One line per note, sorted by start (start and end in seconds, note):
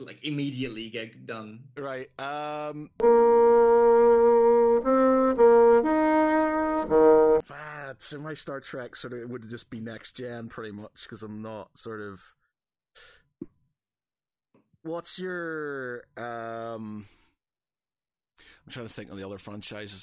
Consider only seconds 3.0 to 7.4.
3.00 4.81 A#3
4.83 5.35 C4
5.36 5.82 A#3
5.82 6.86 D#4
6.89 7.40 D#3